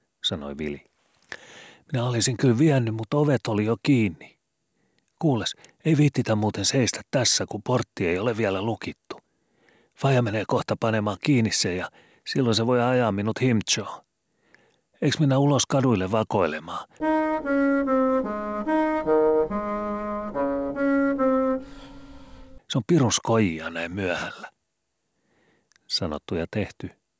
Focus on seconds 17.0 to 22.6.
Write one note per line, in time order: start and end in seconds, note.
17.00 17.41 D#4
17.43 17.85 C#4
17.85 18.23 C4
18.23 18.64 G#3
18.66 19.04 D#4
19.04 19.45 D#3
19.49 20.32 G#3
20.33 20.74 C#3
20.74 21.15 C#4
21.17 21.58 C4